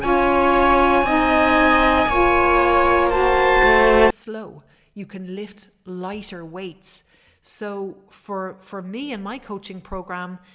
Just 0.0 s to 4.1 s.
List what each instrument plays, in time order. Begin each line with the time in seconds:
0.00 cello C#4, saxophone F4, viola C#5, oboe G#5
1.02 cello C4, saxophone D#4, viola D#5
2.06 cello A#3, saxophone F4, viola C#5
3.09 saxophone F#4, viola C5, oboe A5
3.63 cello A3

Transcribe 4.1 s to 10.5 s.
slow. You can lift lighter weights. So for for me and my coaching program,